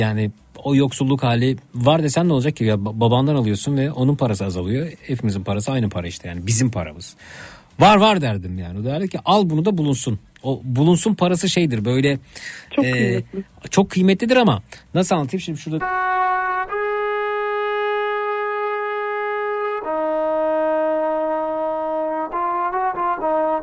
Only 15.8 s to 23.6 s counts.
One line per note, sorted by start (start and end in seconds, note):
15.80 16.68 F#4
16.69 19.82 G#4
19.84 22.30 D#4
22.32 22.72 F4
22.72 22.94 F#4
22.95 23.17 F4
23.20 23.62 D#4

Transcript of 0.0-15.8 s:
yani o yoksulluk hali var desen ne olacak ki ya Ba- babandan alıyorsun ve onun parası azalıyor. Hepimizin parası aynı para işte yani bizim paramız. Var var derdim yani. O derdi ki al bunu da bulunsun. O bulunsun parası şeydir böyle Çok e, kıymetli. çok kıymetlidir ama nasıl anlatayım şimdi şurada